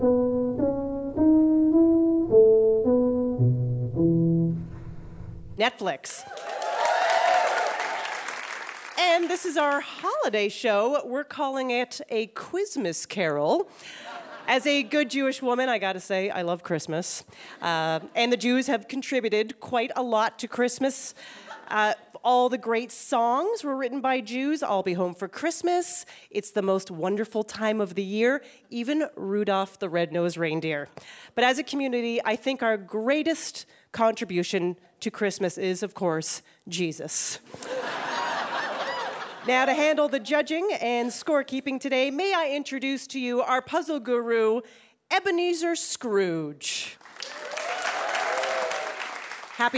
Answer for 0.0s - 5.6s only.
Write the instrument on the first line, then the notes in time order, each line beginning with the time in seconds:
tuba
0.00 B3
0.58 C#4
1.16 D#4
1.71 E4
2.30 A3
2.84 B3
3.38 B2
3.95 E3